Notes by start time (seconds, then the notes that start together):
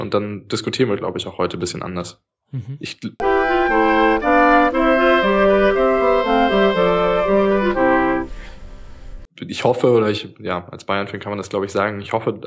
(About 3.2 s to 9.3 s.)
3.20 E4 G4 B4 G5
3.47 F4
3.68 A3 E4 C5
4.20 B3 D4 D5 F5
4.71 C4 E4 C5 E5
4.96 F4
5.22 G3 G4 D5
5.48 B4
5.74 C4 C5 E5
5.99 B3
6.23 A3 C4 F5
6.49 G3 G4 E5
6.73 F3 A4 D5
7.25 G3 G4
7.49 B4
7.61 F4
7.72 C3 E4 G4 C5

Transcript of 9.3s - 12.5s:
ich hoffe, oder ich, ja, als Bayern-Fan kann man das, glaube ich, sagen, ich hoffe